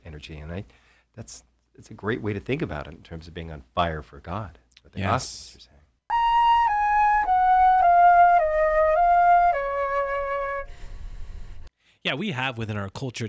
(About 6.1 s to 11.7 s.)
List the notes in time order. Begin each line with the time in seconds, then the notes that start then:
6.10 A#5
6.67 G#5
7.25 F#5
7.81 F5
8.39 D#5
8.95 F5
9.52 C#5